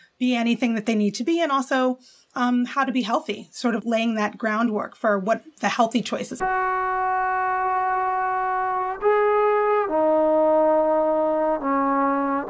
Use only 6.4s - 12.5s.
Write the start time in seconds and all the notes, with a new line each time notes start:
6.40 F#4
9.01 G#4
9.88 D#4
11.60 C#4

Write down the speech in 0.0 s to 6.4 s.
be anything that they need to be and also um, how to be healthy, sort of laying that groundwork for what the healthy choices